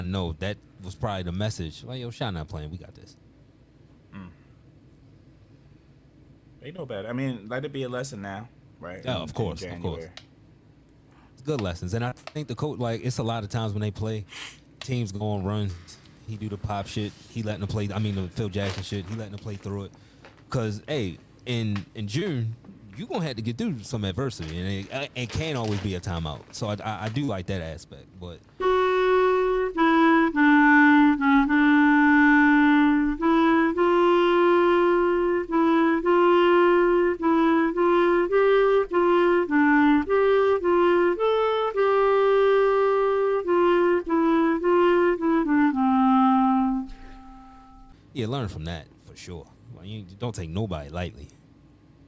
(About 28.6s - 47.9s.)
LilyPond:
\new Staff \with { instrumentName = "clarinet" } { \time 4/4 \tempo 4 = 105 fis'2 e'4 d'4~ | d'8 cis'8 d'2. | e'4 f'2. | e'4 f'2 e'4 |
f'4 g'4 f'4 d'4 | g'4 f'4 a'4 g'4~ | g'2 f'4 e'4 | f'4 e'8 d'8 c'2 | }